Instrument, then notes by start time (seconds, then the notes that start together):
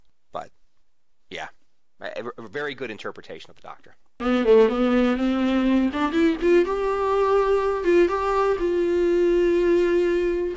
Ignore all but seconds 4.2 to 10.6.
viola
4.20 B3
4.44 A3
4.68 B3
5.16 C4
5.93 D4
6.12 E4
6.41 F4
6.65 G4
7.84 F4
8.08 G4
8.59 F4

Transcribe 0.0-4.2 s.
But yeah, a, a very good interpretation of the Doctor.